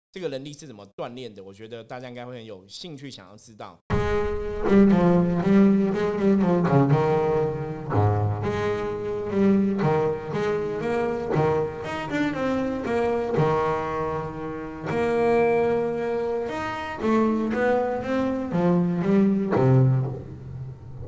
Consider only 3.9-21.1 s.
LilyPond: \new Staff \with { instrumentName = "double bass" } { \time 4/4 \tempo 4 = 119 gis4. g8 f4 g4 | gis8 g8 f8 cis8 dis2 | gis,4 gis4.~ gis16 g4 dis16~ | dis8. gis4 ais4 dis4 dis'16~ |
dis'16 d'8 c'4 ais4 dis4~ dis16~ | dis4.~ dis16 ais2~ ais16~ | ais4 dis'4 a4 b4 | c'4 f4 g4 c4 | }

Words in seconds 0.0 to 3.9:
这个能力是怎么锻炼的？我觉得大家应该会很有兴趣想要知道。